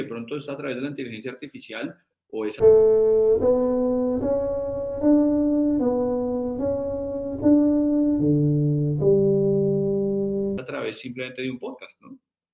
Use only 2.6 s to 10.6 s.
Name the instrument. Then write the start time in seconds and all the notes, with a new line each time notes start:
tuba
2.60 A3
3.40 B3
4.21 C#4
5.01 D4
5.79 B3
6.58 C#4
7.42 D4
8.19 D3
9.00 G3